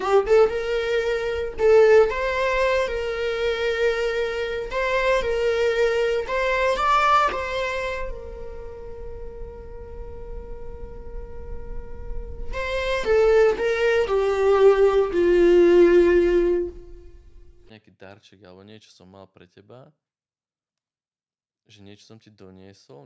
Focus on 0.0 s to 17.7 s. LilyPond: \new Staff \with { instrumentName = "viola" } { \time 4/4 \tempo 4 = 115 g'8 a'8 ais'2 a'4 | c''4. ais'2~ ais'8~ | ais'4 c''4 ais'2 | c''4 d''4 c''4. ais'8~ |
ais'1~ | ais'1 | c''4 a'4 ais'4 g'4~ | g'4 f'2. | }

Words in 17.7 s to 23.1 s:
nejaký darček alebo niečo som mal pre teba. Že niečo som ti doniesol,